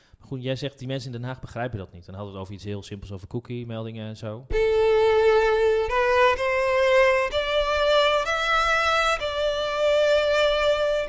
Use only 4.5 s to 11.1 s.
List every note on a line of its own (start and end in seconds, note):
4.52 5.89 A4
5.89 6.36 B4
6.36 7.30 C5
7.31 8.25 D5
8.25 9.19 E5
9.19 11.07 D5